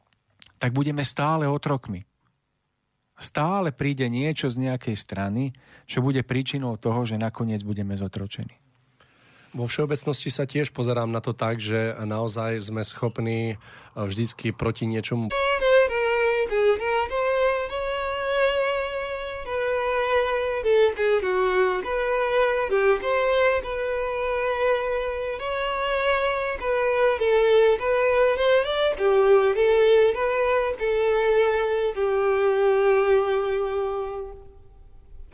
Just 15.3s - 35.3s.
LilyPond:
\new Staff \with { instrumentName = "violin" } { \time 4/4 \tempo 4 = 101 cis''8 c''8 ais'4 gis'8 ais'8 c''4 | cis''2. b'4~ | b'4 a'8 gis'8 fis'4 b'4~ | b'8 g'8 c''4 b'2~ |
b'4 cis''2 b'4 | a'4 b'4 c''8 d''8 g'4 | a'4 b'4 a'2 | g'1 | }